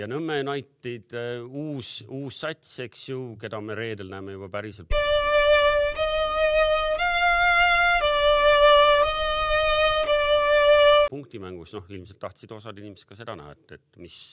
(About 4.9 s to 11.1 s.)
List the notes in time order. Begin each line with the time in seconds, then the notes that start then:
4.91 D5
5.95 D#5
6.98 F5
8.00 D5
9.02 D#5
10.06 D5